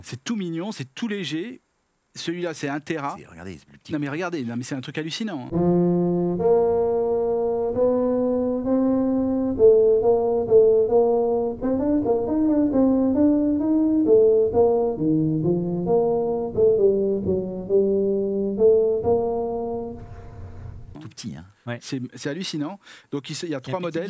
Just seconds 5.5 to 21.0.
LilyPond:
\new Staff \with { instrumentName = "tuba" } { \time 4/4 \tempo 4 = 133 f2 ais2~ | ais4 b2 c'4~ | c'4 a4 ais4 a4 | ais4. c'8 d'8 ais8 dis'8 d'8 |
c'4 d'4 dis'4 a4 | ais4 dis4 f4 ais4~ | ais8 a8 g4 fis4 g4~ | g4 a4 ais2 | }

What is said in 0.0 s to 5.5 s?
C'est tout mignon, c'est tout léger. Celui-là, c'est 1 Tera. Regardez, c'est plus petit. Non mais regardez, non, mais c'est un truc hallucinant.